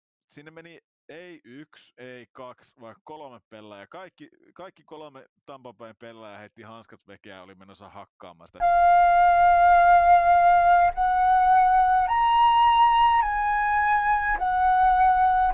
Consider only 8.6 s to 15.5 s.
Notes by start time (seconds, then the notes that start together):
8.60 F5
10.94 F#5
12.08 A#5
13.22 G#5
14.37 F#5